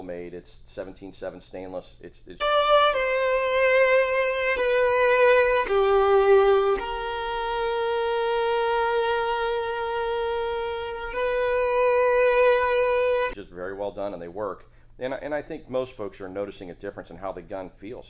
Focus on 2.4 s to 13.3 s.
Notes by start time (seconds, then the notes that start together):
2.40 D5
2.93 C5
4.56 B4
5.68 G4
6.79 A#4
11.13 B4